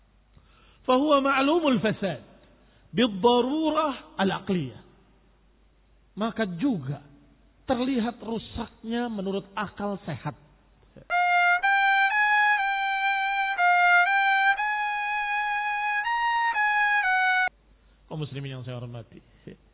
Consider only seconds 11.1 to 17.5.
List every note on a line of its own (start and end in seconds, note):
11.10 11.59 F5
11.62 12.10 G5
12.10 12.58 G#5
12.58 13.56 G5
13.57 14.06 F5
14.06 14.55 G5
14.56 16.04 G#5
16.04 16.53 A#5
16.53 17.02 G#5
17.03 17.48 F#5